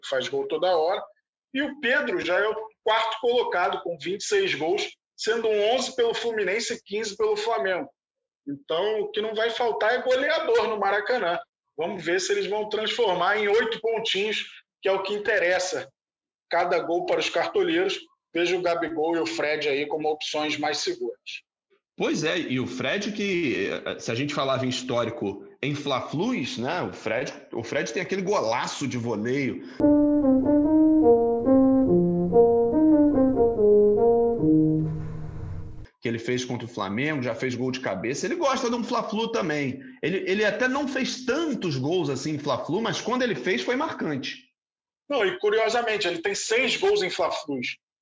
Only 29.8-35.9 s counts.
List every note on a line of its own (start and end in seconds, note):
29.80 30.22 D4
30.22 30.43 C4
30.45 30.64 D4
30.64 31.02 D#4
31.02 31.44 A#3
31.45 31.87 C4
31.87 32.29 F3
32.32 32.72 A#3
32.72 32.91 D#4
32.91 33.12 D4
33.13 33.34 C4
33.36 33.56 A#3
33.56 33.96 G#3
33.96 34.38 A#3
34.39 34.81 D#3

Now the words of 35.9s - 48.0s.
que ele fez contra o Flamengo, já fez gol de cabeça, ele gosta de um Fla-Flu também. Ele, ele até não fez tantos gols assim em Fla-Flu, mas quando ele fez foi marcante. Não, e curiosamente, ele tem seis gols em Fla-Flus.